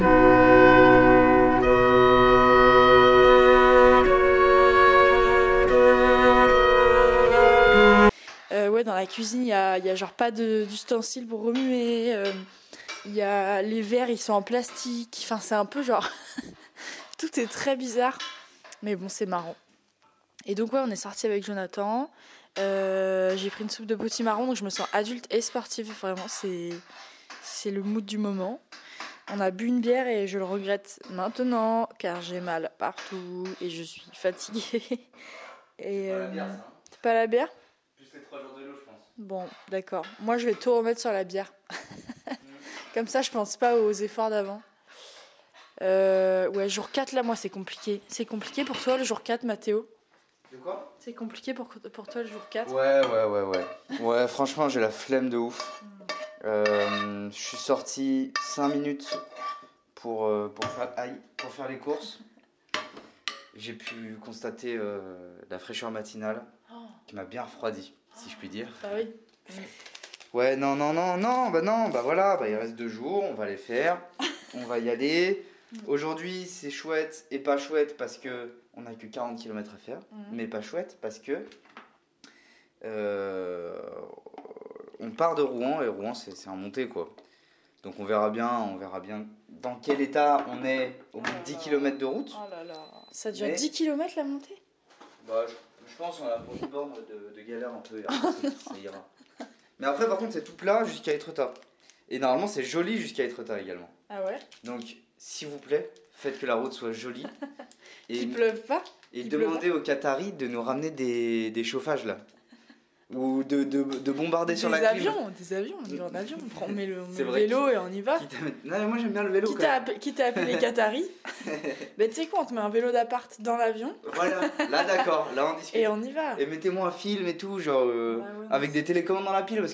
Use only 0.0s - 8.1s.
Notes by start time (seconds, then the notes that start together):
0.00 B2 D#4 F#4 B4
1.61 F#4 B4 D#5
3.23 B3
4.04 A#3 C#5
5.68 B3 B4 D#5
6.50 A#3
7.30 G#4 F5
7.73 G#3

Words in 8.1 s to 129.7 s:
Euh, ouais, dans la cuisine, il y a, y a, genre pas d'ustensiles pour remuer. Euh, il y a les verres, ils sont en plastique. Enfin, c'est un peu genre. Tout est très bizarre. Mais bon, c'est marrant. Et donc, ouais, on est sorti avec Jonathan. Euh, j'ai pris une soupe de potimarron, donc je me sens adulte et sportive. Vraiment, c'est, c'est le mood du moment. On a bu une bière et je le regrette maintenant car j'ai mal partout et je suis fatiguée. et, c'est pas la bière? Plus les 3 jours de l'eau, je pense. Bon, d'accord. Moi, je vais tout remettre sur la bière. Comme ça, je pense pas aux efforts d'avant. Euh, ouais, jour 4, là, moi, c'est compliqué. C'est compliqué pour toi le jour 4, Mathéo? De quoi? C'est compliqué pour, pour toi le jour 4 Ouais, ouais, ouais, ouais. Ouais, franchement, j'ai la flemme de ouf. Euh, je suis sorti 5 minutes pour, euh, pour, faire, aïe, pour faire les courses. J'ai pu constater la fraîcheur matinale qui m'a bien refroidi, si je puis dire. Bah oui. Ouais, non, non, non, non, bah non, bah voilà, bah il reste deux jours, on va les faire, on va y aller. Aujourd'hui, c'est chouette et pas chouette parce que on a que 40 km à faire, mhm. mais pas chouette parce que euh, on part de Rouen et Rouen c'est un montée quoi. Donc on verra bien, on verra bien dans quel état on est au bout de 10 km de route. Oh là là. Ça dure 10 km la montée? Bah je pense qu'on a pour une borne de, galère un peu. ça, ira. Mais après, par contre, c'est tout plat jusqu'à Etretat. Et normalement, c'est joli jusqu'à Etretat également. Ah ouais? Donc, s'il vous plaît, faites que la route soit jolie. et Qu'il pleuve pas? Et demandez aux Qataris de nous ramener des, des chauffages là ou de, de, de bombarder sur la clim. Des avions, des avions, on y va en avion, on prend le, vélo et on y va. Non, moi j'aime bien le vélo. Qui t'a appelé Qatari Mais tu sais quoi, on te met un vélo d'appart dans l'avion. Voilà, là d'accord, là on discute. Et on y va. Et mettez-moi un film et tout, genre euh, avec des télécommandes dans la pile, parce